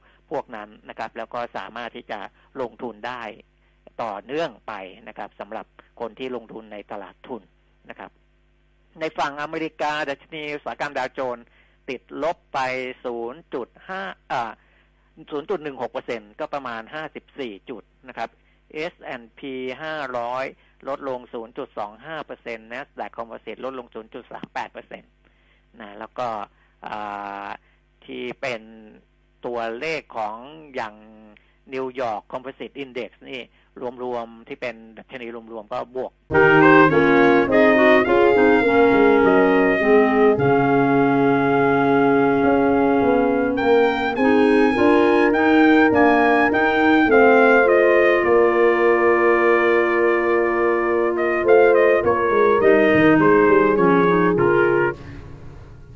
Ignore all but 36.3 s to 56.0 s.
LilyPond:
<<
  \new Staff \with { instrumentName = "trumpet" } { \time 4/4 \tempo 4 = 103 ais'8 c''8 cis''4 dis''4 f''4~ | f''4 dis''2 f''4~ | f''1~ | f''8 g''4 gis''2 g''8~ |
g''8 gis''4 g''4 f''4 dis''8~ | dis''8 d''2.~ d''8~ | d''4. dis''8 f''8 dis''8 cis''4 | dis''4 c''4 cis''4 ais'4 | }
  \new Staff \with { instrumentName = "horn" } { \time 4/4 g'4 f'4 dis'4 gis'4 | ais'2 gis'2~ | gis'1~ | gis'8 ais'4 gis'4 ais'4.~ |
ais'2~ ais'8 c''4.~ | c''8 ais'2.~ ais'8~ | ais'2 c''4 ais'4~ | ais'4 gis'2. | }
  \new Staff \with { instrumentName = "clarinet" } { \time 4/4 dis'4 cis'4 gis'8 fis'8 f'8 dis'8 | cis'2 c'4 cis'4~ | cis'1~ | cis'4. dis'4 f'4 dis'8~ |
dis'8 ais4 dis'4 c'4 f'8~ | f'1~ | f'1 | dis'2 cis'8 dis'8 f'4 | }
  \new Staff \with { instrumentName = "tuba" } { \time 4/4 dis4 ais4 c'4 cis'8 c'8 | ais8 gis8 fis4 gis4 cis4~ | cis2~ cis8 cis'4 b8~ | b8 ais4 c'4 d'4 dis'8~ |
dis'8 d'4 dis'4 a4.~ | a8 ais2.~ ais8~ | ais2 a4 ais8 gis8 | g8 dis8 gis8 g8 f4 cis4 | }
>>